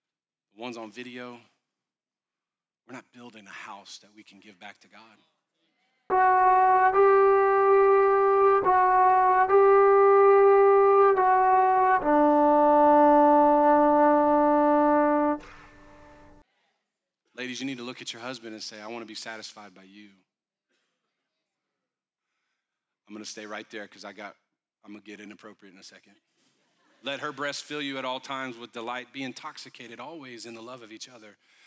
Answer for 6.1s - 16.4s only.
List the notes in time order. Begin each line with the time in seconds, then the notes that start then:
6.10 F#4
6.93 G4
8.64 F#4
9.48 G4
11.16 F#4
12.01 D4